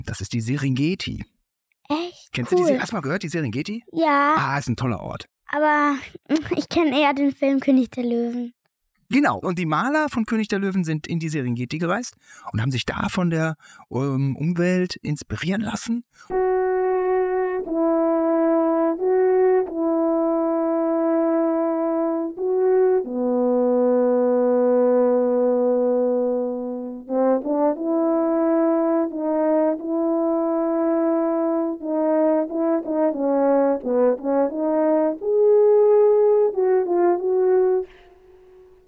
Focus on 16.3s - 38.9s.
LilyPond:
\new Staff \with { instrumentName = "horn" } { \time 4/4 \tempo 4 = 89 fis'2 e'2 | fis'4 e'2.~ | e'4 fis'4 b2~ | b1 |
c'8 d'8 e'2 dis'4 | e'2. dis'4 | e'8 dis'8 cis'4 b8 cis'8 dis'4 | gis'2 fis'8 f'8 fis'4 | }